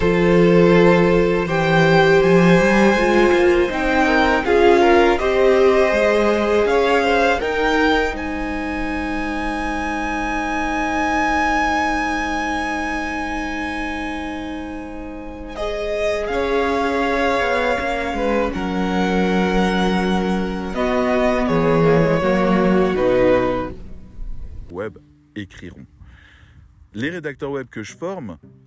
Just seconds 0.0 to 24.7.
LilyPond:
<<
  \new Staff \with { instrumentName = "violin" } { \time 4/4 \tempo 4 = 81 c''2 g''4 gis''4~ | gis''4 g''4 f''4 dis''4~ | dis''4 f''4 g''4 gis''4~ | gis''1~ |
gis''1~ | gis''4 dis''4 f''2~ | f''4 fis''2. | dis''4 cis''2 b'4 | }
  \new Staff \with { instrumentName = "violin" } { \time 4/4 a'2 c''2~ | c''4. ais'8 gis'8 ais'8 c''4~ | c''4 cis''8 c''8 ais'4 c''4~ | c''1~ |
c''1~ | c''2 cis''2~ | cis''8 b'8 ais'2. | fis'4 gis'4 fis'2 | }
  \new Staff \with { instrumentName = "viola" } { \time 4/4 f'2 g'2 | f'4 dis'4 f'4 g'4 | gis'2 dis'2~ | dis'1~ |
dis'1~ | dis'4 gis'2. | cis'1 | b4. ais16 gis16 ais4 dis'4 | }
  \new Staff \with { instrumentName = "cello" } { \time 4/4 f2 e4 f8 g8 | gis8 ais8 c'4 cis'4 c'4 | gis4 cis'4 dis'4 gis4~ | gis1~ |
gis1~ | gis2 cis'4. b8 | ais8 gis8 fis2. | b4 e4 fis4 b,4 | }
>>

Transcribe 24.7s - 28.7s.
web écriront. Les rédacteurs web que je forme